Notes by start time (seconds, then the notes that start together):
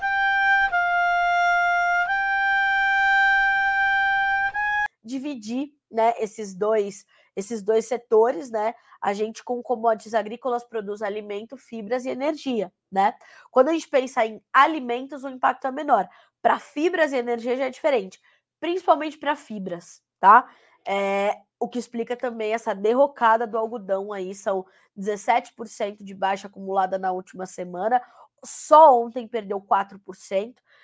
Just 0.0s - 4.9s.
0.00 G5
0.70 F5
2.06 G5
4.53 G#5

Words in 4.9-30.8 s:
dividir né, esses dois esses dois setores, né? A gente com commodities agrícolas produz alimento, fibras e energia, né? Quando a gente pensa em alimentos, o impacto é menor. Para fibras e energia já é diferente, principalmente para fibras, tá? É, o que explica também essa derrocada do algodão aí, são 17% de baixa acumulada na última semana, só ontem perdeu 4%, uh,